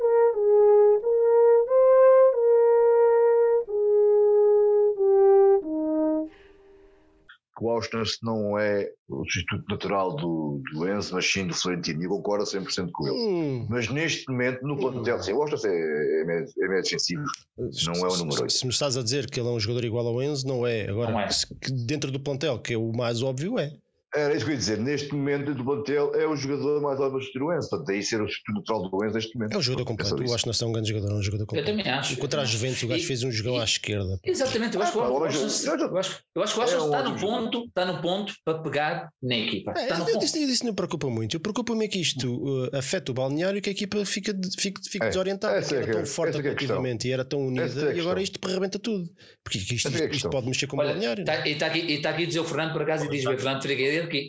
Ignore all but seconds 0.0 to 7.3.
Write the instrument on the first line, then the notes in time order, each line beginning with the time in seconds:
horn
0.00 A#4
0.33 G#4
1.02 A#4
1.67 C5
2.33 A#4
3.67 G#4
4.95 G4
5.62 D#4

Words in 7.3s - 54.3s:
Que o Austin não é o substituto natural do, do Enzo, mas sim do Florentino. E eu concordo 100% com ele. Hum. Mas neste momento, no plantel, hum. sim, o Austin é, é, médio, é médio defensivo, não é o número 8. Se, se me estás a dizer que ele é um jogador igual ao Enzo, não é. Agora, não é. dentro do plantel, que é o mais óbvio, é. Era isso que eu ia dizer. Neste momento, do plantel, é o jogador mais Enzo. Portanto, daí ser o natural do Enzo neste momento. É um jogador completo. Eu acho que não é um grande jogador, é um jogador completo. Eu também acho. Contra a Juventus, o gajo fez um jogão à esquerda. Exatamente. Eu acho que o Austin está no ponto, está no ponto para pegar na equipa. É, no eu, disse, eu disse não me preocupa muito. Eu preocupa-me é que isto uh, afeta o balneário e que a equipa fica, fica, fica é, desorientada. Era tão forte coletivamente e era tão unida e agora isto arrebenta tudo. Porque isto, isto pode mexer com o balneário. E está aqui a dizer o Fernando por acaso e diz o Fernando Figueiredo que